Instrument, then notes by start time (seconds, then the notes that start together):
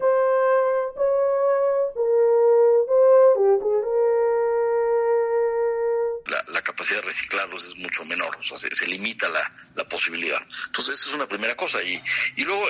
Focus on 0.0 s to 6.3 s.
horn
0.00 C5
0.96 C#5
1.95 A#4
2.87 C5
3.35 G4
3.61 G#4
3.83 A#4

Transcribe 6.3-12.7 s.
la, la capacidad de reciclarlos es mucho menor, o sea, se, se limita la, la posibilidad. Entonces, esa es una primera cosa. Y, y luego